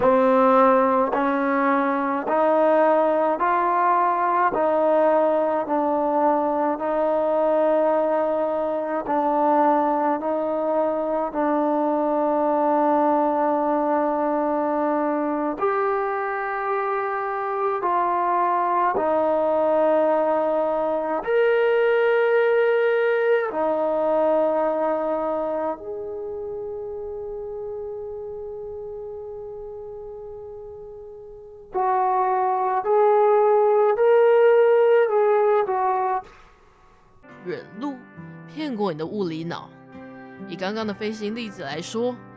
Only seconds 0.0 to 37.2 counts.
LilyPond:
\new Staff \with { instrumentName = "trombone" } { \time 4/4 \tempo 4 = 53 c'4 cis'4 dis'4 f'4 | dis'4 d'4 dis'2 | d'4 dis'4 d'2~ | d'4.~ d'16 g'2 f'16~ |
f'8. dis'2 ais'4~ ais'16~ | ais'8. dis'2 gis'4~ gis'16~ | gis'1 | fis'4 gis'4 ais'4 gis'8 fis'8 | }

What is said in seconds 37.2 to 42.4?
远路，骗过你的物理脑。以刚刚的飞行例子来说，